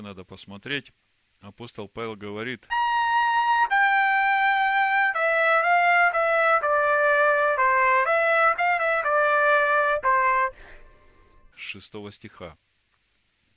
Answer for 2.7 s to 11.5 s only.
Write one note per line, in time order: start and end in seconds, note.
2.70 3.68 A#5
3.70 5.14 G5
5.14 5.62 E5
5.62 6.11 F5
6.13 6.61 E5
6.62 7.57 D5
7.57 8.05 C5
8.05 8.54 E5
8.58 8.79 F5
8.79 9.03 E5
9.04 10.01 D5
10.03 10.52 C5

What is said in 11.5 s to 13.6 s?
с 6 стиха.